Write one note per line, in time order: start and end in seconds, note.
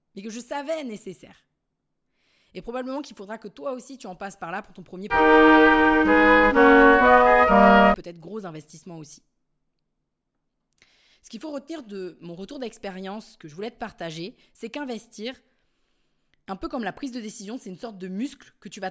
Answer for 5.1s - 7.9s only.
5.10 6.04 D#3
5.10 6.50 D#4
5.10 6.05 G4
5.10 6.04 A#4
6.04 6.52 G#3
6.04 6.54 G#4
6.04 6.53 B4
6.50 6.99 A#3
6.50 6.98 C#4
6.50 7.24 F#4
6.50 7.01 C#5
6.98 7.46 B3
6.98 7.47 B3
6.98 7.94 D#5
7.24 7.46 G#4
7.46 7.94 G3
7.46 7.94 A#3
7.46 7.93 A#4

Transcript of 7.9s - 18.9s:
peut-être gros investissement aussi. Ce qu'il faut retenir de mon retour d'expérience que je voulais te partager, c'est qu'investir, un peu comme la prise de décision, c'est une sorte de muscle que tu vas